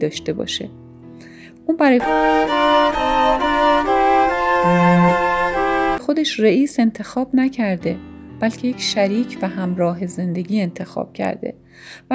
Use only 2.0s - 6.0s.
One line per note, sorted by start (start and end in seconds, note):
2.00 2.49 D#4
2.00 2.47 D#4
2.00 2.47 A#4
2.00 2.45 G5
2.47 2.93 D4
2.47 2.93 F4
2.47 2.92 D5
2.47 2.92 A#5
2.92 3.41 C4
2.92 3.38 D#4
2.92 3.37 D#5
2.92 3.38 A5
3.38 3.86 D4
3.38 3.83 F4
3.38 3.85 D5
3.38 3.85 A#5
3.83 4.29 E4
3.83 4.27 G4
3.83 5.98 C5
3.83 4.30 G5
4.27 5.52 F4
4.27 4.63 F4
4.27 5.52 A5
4.63 5.09 F3
5.10 5.54 F4
5.52 5.98 E4
5.52 5.98 G4
5.52 5.97 G5